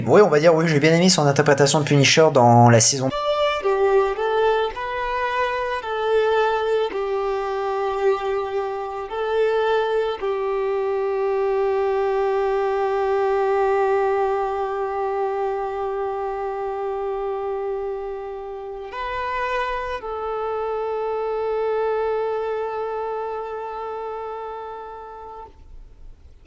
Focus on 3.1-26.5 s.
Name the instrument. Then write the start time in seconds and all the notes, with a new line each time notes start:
violin
3.10 D5
3.63 G4
4.16 A4
4.75 B4
5.81 A4
6.91 G4
9.09 A4
10.21 G4
18.91 B4
20.00 A4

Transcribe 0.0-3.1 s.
Oui, on va dire oui, j'ai bien aimé son interprétation de Punisher dans la saison